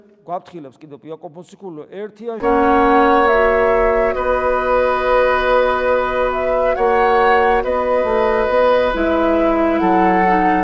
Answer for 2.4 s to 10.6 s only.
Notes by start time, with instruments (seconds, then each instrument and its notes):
2.40 bassoon A#3, clarinet C#4, oboe C#5, flute F#5
3.26 clarinet F#4, flute E5
4.13 bassoon B3, oboe B4, flute D#5
6.32 flute E5
6.74 bassoon A#3, oboe C#5, flute F#5
7.63 bassoon B3, oboe B4, flute D#5
8.03 bassoon A3
8.49 bassoon B3
8.93 bassoon G#3, clarinet E4, flute E5
9.78 bassoon F#3, oboe A4, flute F#5
10.27 clarinet D#4